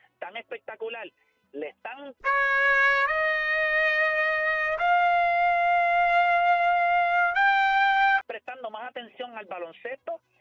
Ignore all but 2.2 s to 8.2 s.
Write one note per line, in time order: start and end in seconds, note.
2.24 3.06 C#5
3.06 4.78 D#5
4.78 7.34 F5
7.34 8.20 G5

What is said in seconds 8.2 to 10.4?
prestando más atención al baloncesto,